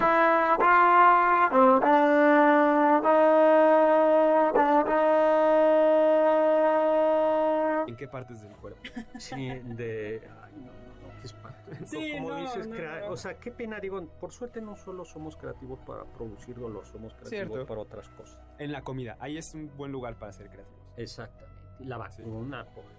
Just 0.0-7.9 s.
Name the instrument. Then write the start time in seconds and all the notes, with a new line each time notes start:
trombone
0.00 E4
0.61 F4
1.51 C4
1.82 D4
3.02 D#4
4.55 D4
4.86 D#4